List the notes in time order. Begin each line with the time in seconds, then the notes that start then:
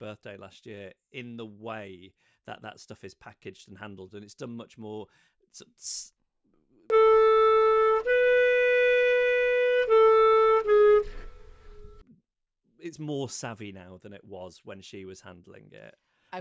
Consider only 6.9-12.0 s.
6.90 A4
8.04 B4
9.88 A4
10.64 G#4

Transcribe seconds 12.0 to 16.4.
It's more savvy now than it was when she was handling it. I